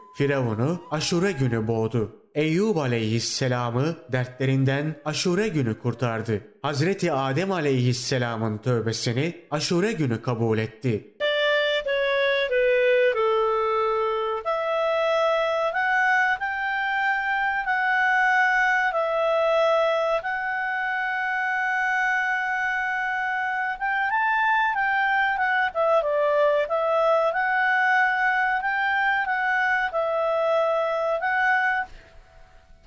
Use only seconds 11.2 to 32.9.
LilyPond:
\new Staff \with { instrumentName = "clarinet" } { \time 4/4 \tempo 4 = 93 d''4 cis''4 b'4 a'4~ | a'4 e''2 fis''4 | g''2 fis''2 | e''2 fis''2~ |
fis''2.~ fis''8 g''8 | a''4 g''4 fis''8 e''8 d''4 | e''4 fis''2 g''4 | fis''4 e''2 fis''4 | }